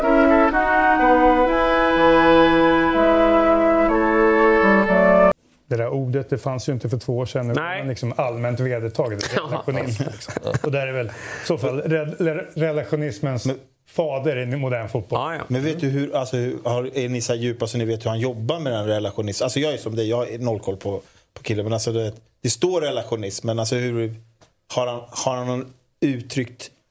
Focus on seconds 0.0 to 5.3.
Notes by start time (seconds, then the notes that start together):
0.00 C#4 E4 A#4 E5
0.29 A4
0.50 D#4 F#4 F#5
0.98 B3 B4
1.44 E4 G#5
1.95 E3
2.92 G#3 E5
3.87 A3 A4 C#5
4.62 G3
4.86 F#3 A3 D5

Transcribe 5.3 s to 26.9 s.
det där ordet det fanns ju inte för två år sedan. Nej. är man liksom allmänt vedertaget. Relationism. Liksom. Och där är väl i så fall re- relationismens fader i modern fotboll. Ah, ja. Men vet du hur, alltså, hur- har, är ni så djupa så ni vet hur han jobbar med den relationism? Alltså jag är som dig, jag har noll koll på, på killen. Men alltså det, det står relationism, men alltså hur, har han, har han uttryckt